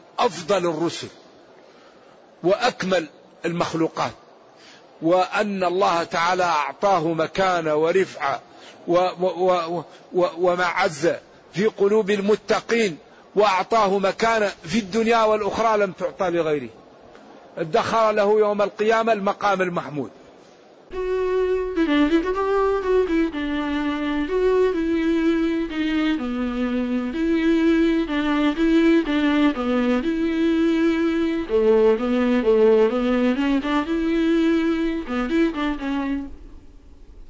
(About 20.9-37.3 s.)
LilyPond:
\new Staff \with { instrumentName = "viola" } { \time 4/4 \tempo 4 = 125 fis'4.~ fis'16 e'16 d'8 e'16 fis'16 g'4 | fis'8 e'8 d'2 fis'4 | e'2 dis'4 b4~ | b4 e'2 d'4 |
e'4 d'4 b4 e'4~ | e'2 a4 b4 | a4 b4 cis'8 d'8 e'4~ | e'4. b8 e'8 d'8 cis'4 | }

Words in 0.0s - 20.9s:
أفضل الرسل وأكمل المخلوقات وأن الله تعالى أعطاه مكانة ورفعة ومعزة في قلوب المتقين وأعطاه مكانة في الدنيا والأخرى لم تعطى لغيره. ادخر له يوم القيامة المقام المحمود.